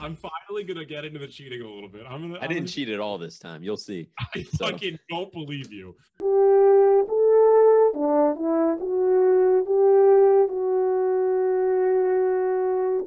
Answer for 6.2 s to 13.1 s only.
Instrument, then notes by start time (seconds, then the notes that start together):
horn
6.20 G4
7.08 A4
7.93 D4
8.35 E4
8.80 F#4
9.65 G4
10.48 F#4